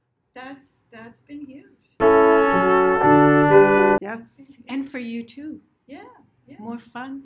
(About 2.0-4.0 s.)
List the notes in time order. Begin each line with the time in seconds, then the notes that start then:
2.00 A3 C#4 E4 A4
2.51 F#3 F#4
3.01 D3 D4
3.49 G3 G4 B4
3.76 F#4